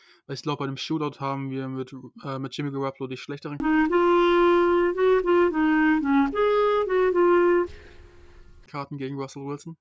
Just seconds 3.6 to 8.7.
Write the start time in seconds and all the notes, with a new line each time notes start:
3.60 D#4
3.89 F4
4.94 F#4
5.23 F4
5.50 D#4
6.01 C#4
6.32 G#4
6.86 F#4
7.11 F4